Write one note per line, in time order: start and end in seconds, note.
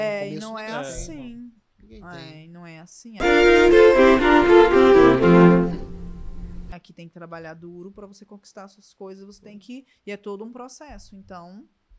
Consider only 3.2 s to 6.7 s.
3.20 3.45 D4
3.20 3.95 F4
3.20 3.71 A#4
3.20 3.70 F5
3.45 3.70 D#4
3.70 3.94 F4
3.70 3.95 A4
3.70 4.20 C5
3.94 4.19 C4
3.94 4.19 E4
3.94 4.19 G4
4.19 4.44 D4
4.19 4.93 F4
4.19 4.45 A#4
4.46 4.71 A#3
4.46 4.72 F4
4.46 4.71 A4
4.71 4.97 C4
4.71 4.96 C4
4.71 5.21 G4
4.93 5.21 C3
4.93 5.18 A#3
4.93 5.18 E4
5.18 5.72 F3
5.18 5.67 A3
5.18 5.68 C4
5.18 5.70 F4